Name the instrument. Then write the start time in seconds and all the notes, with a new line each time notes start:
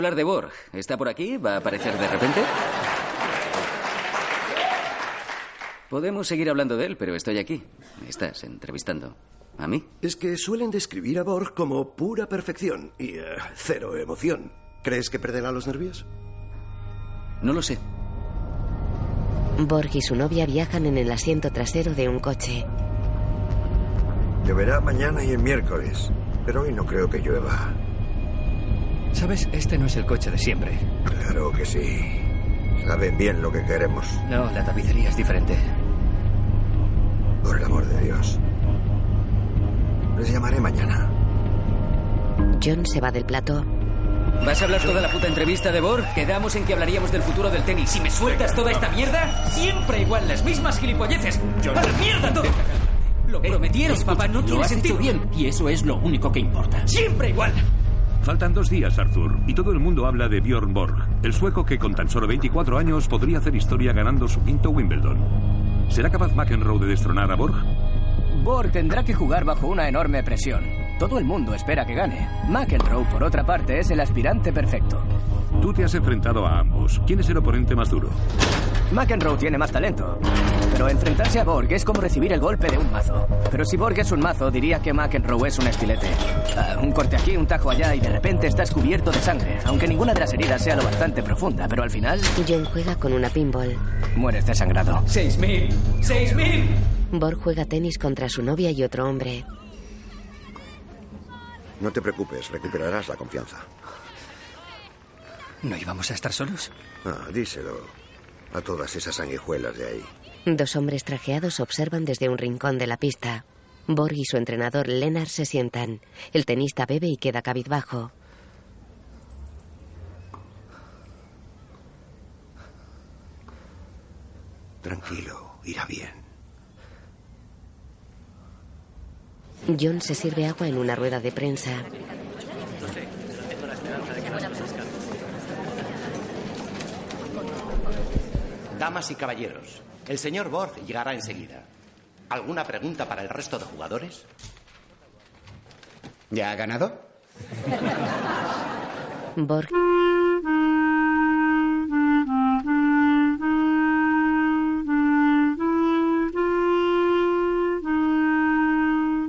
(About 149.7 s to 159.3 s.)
clarinet
149.70 F4
150.41 D#4
151.88 D4
152.24 C4
152.63 D4
153.38 D#4
154.84 D4
155.56 E4
156.33 F4
157.81 D#4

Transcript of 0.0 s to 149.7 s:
hablar de Borg. ¿Está por aquí? ¿Va a aparecer de repente? Podemos seguir hablando de él, pero estoy aquí. Me estás entrevistando. ¿A mí? Es que suelen describir a Borg como pura perfección y eh, cero emoción. ¿Crees que perderá los nervios? No lo sé. Borg y su novia viajan en el asiento trasero de un coche. Lloverá mañana y el miércoles, pero hoy no creo que llueva. ¿Sabes? Este no es el coche de siempre. Claro que sí. Saben bien lo que queremos. No, la tapicería es diferente. Por el amor de Dios. Les llamaré mañana. John se va del plató. ¿Vas a hablar toda la puta entrevista de Borg? Quedamos en que hablaríamos del futuro del tenis. ¿Si me sueltas toda esta mierda? Siempre igual, las mismas gilipolleces. ¡A la mierda todo! Lo prometieron, papá, no tiene sentido. bien, y eso es lo único que importa. Siempre igual. Faltan dos días, Arthur, y todo el mundo habla de Bjorn Borg, el sueco que con tan solo 24 años podría hacer historia ganando su quinto Wimbledon. ¿Será capaz McEnroe de destronar a Borg? Borg tendrá que jugar bajo una enorme presión. Todo el mundo espera que gane. McEnroe, por otra parte, es el aspirante perfecto. Tú te has enfrentado a ambos. ¿Quién es el oponente más duro? McEnroe tiene más talento. Pero enfrentarse a Borg es como recibir el golpe de un mazo. Pero si Borg es un mazo, diría que McEnroe es un estilete. Ah, un corte aquí, un tajo allá y de repente estás cubierto de sangre. Aunque ninguna de las heridas sea lo bastante profunda, pero al final... John juega con una pinball. Mueres desangrado. ¡Seis mil! ¡Seis mil! Borg juega tenis contra su novia y otro hombre. No te preocupes, recuperarás la confianza. ¿No íbamos a estar solos? Ah, díselo a todas esas sanguijuelas de ahí. Dos hombres trajeados observan desde un rincón de la pista. Borg y su entrenador Lennart se sientan. El tenista bebe y queda cabizbajo. Tranquilo, irá bien. John se sirve agua en una rueda de prensa. Damas y caballeros, el señor Borg llegará enseguida. ¿Alguna pregunta para el resto de jugadores? ¿Ya ha ganado? Borg